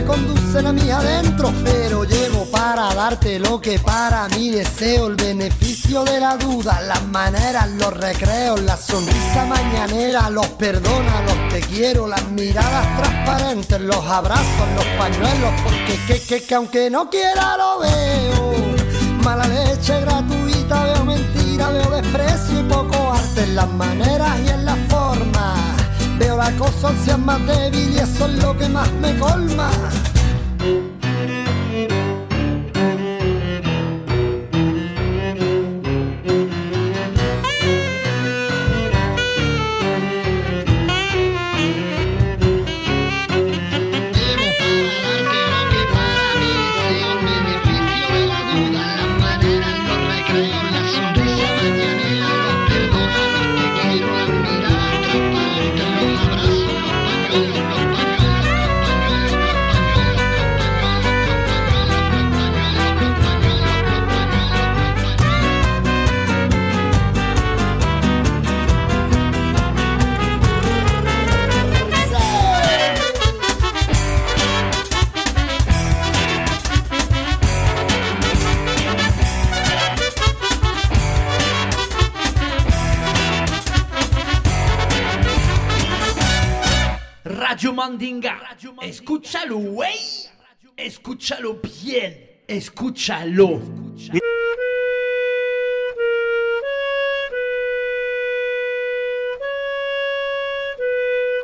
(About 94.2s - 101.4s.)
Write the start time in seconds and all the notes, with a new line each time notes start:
94.20 A#4
94.56 B4
95.95 A#4
96.61 C#5
97.31 B4
99.39 C#5
100.78 B4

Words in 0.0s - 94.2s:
conducen a mí adentro pero llevo para darte lo que para mí deseo el beneficio de la duda las maneras los recreos la sonrisa mañanera los perdona los te quiero las miradas transparentes los abrazos los pañuelos porque que que que aunque no quiera lo veo Mala leche gratuita, veo mentira, veo desprecio y poco arte en las maneras y en la forma. Veo la cosa más débil y eso es lo que más me colma. Y